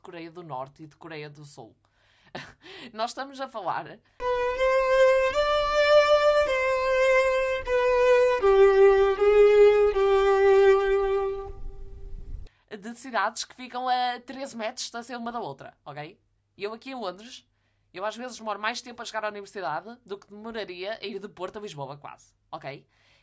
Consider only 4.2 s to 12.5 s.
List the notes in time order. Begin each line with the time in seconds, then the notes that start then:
4.20 B4
4.57 C5
5.33 D5
6.46 C5
7.66 B4
8.40 G4
9.17 G#4
9.93 G4